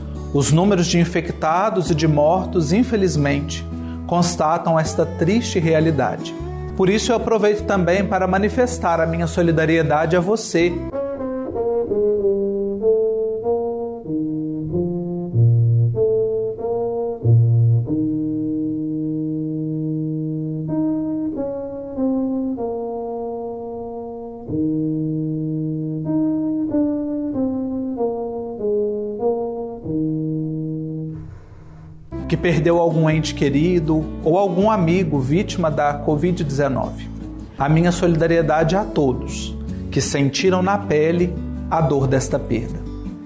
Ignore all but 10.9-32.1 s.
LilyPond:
\new Staff \with { instrumentName = "tuba" } { \time 4/4 \tempo 4 = 95 cis'8 c'8 ais8 gis8 g4 a4 | ais4 dis4 f4 ais,4 | a4 ais4 ais,4 dis4~ | dis2.~ dis8 dis'8~ |
dis'8 cis'4 c'4 ais4.~ | ais4. dis2~ dis8 | dis'4 d'4 c'4 ais4 | gis4 ais4 dis2 | }